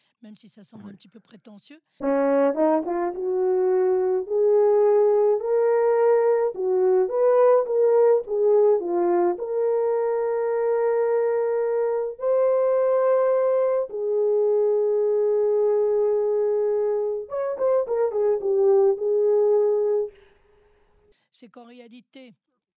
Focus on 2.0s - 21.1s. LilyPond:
\new Staff \with { instrumentName = "horn" } { \time 4/4 \tempo 4 = 106 cis'4 dis'8 f'8 fis'2 | gis'2 ais'2 | fis'4 b'4 ais'4 gis'4 | f'4 ais'2.~ |
ais'2 c''2~ | c''4 gis'2.~ | gis'2. cis''8 c''8 | ais'8 gis'8 g'4 gis'2 | }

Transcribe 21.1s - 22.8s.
c'est qu'en réalité,